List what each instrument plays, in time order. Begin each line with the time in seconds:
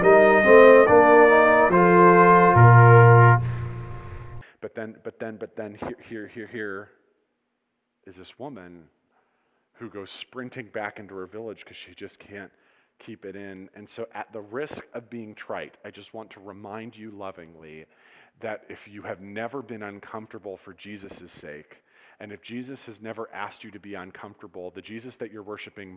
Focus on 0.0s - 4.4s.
0.00 tuba G3, trombone D#4, horn A#4, trumpet D#5
0.43 tuba A3, trombone C4, horn C5
0.86 tuba A#3, trombone D4, horn A#4, trumpet D5
1.29 trombone D#4
1.69 tuba F3, trombone F4, horn A4, trumpet C5
2.54 tuba A#2, trumpet A#4, horn A#4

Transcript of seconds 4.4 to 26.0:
But then, but then, but then here, here, here, here is this woman who goes sprinting back into her village because she just can't keep it in. And so, at the risk of being trite, I just want to remind you lovingly that if you have never been uncomfortable for Jesus' sake, and if Jesus has never asked you to be uncomfortable, the Jesus that you're worshiping